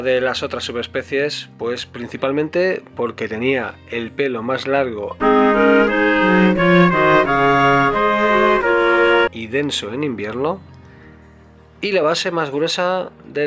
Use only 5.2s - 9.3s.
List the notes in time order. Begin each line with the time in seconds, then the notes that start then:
5.20 G#3 C4 D#4 G#4
5.52 C#4 A#4
5.85 D#4 G#4 C5
6.21 F#3
6.56 F3 F4 C#5
6.90 D#3 F#4 C5 D#5
7.24 C#3 G#4 C#5 F5
7.91 G#3 C5 D#5
8.29 F#4
8.61 A#3 F4 A#4 C#5